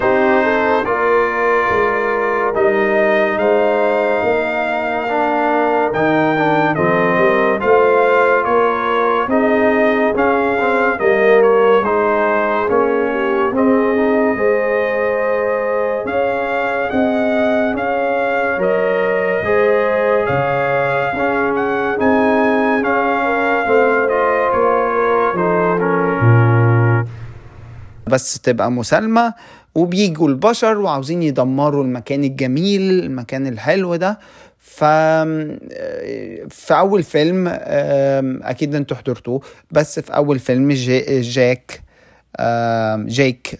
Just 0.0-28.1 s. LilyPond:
<<
  \new Staff \with { instrumentName = "trumpet" } { \time 4/4 \tempo 4 = 71 c''4 d''2 dis''4 | f''2. g''4 | dis''4 f''4 cis''4 dis''4 | f''4 dis''8 cis''8 c''4 cis''4 |
dis''2. f''4 | fis''4 f''4 dis''2 | f''4. fis''8 gis''4 f''4~ | f''8 dis''8 cis''4 c''8 ais'4. | }
  \new Staff \with { instrumentName = "horn" } { \time 4/4 g'8 a'8 ais'2. | c''4 ais'2. | a'8 ais'8 c''4 ais'4 gis'4~ | gis'4 ais'4 gis'4. g'8 |
gis'4 c''2 cis''4 | dis''4 cis''2 c''4 | cis''4 gis'2~ gis'8 ais'8 | c''4. ais'8 a'4 f'4 | }
  \new Staff \with { instrumentName = "trombone" } { \time 4/4 dis'4 f'2 dis'4~ | dis'2 d'4 dis'8 d'8 | c'4 f'2 dis'4 | cis'8 c'8 ais4 dis'4 cis'4 |
c'8 dis'8 gis'2.~ | gis'2 ais'4 gis'4~ | gis'4 cis'4 dis'4 cis'4 | c'8 f'4. dis'8 cis'4. | }
  \new Staff \with { instrumentName = "tuba" } { \time 4/4 c'4 ais4 gis4 g4 | gis4 ais2 dis4 | f8 g8 a4 ais4 c'4 | cis'4 g4 gis4 ais4 |
c'4 gis2 cis'4 | c'4 cis'4 fis4 gis4 | cis4 cis'4 c'4 cis'4 | a4 ais4 f4 ais,4 | }
>>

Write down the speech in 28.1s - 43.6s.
بس تبقى مسالمة وبيجوا البشر وعاوزين يدمروا المكان الجميل المكان الحلو ده. ف في أول فيلم أكيد أنتوا حضرتوه بس في أول فيلم جاك جيك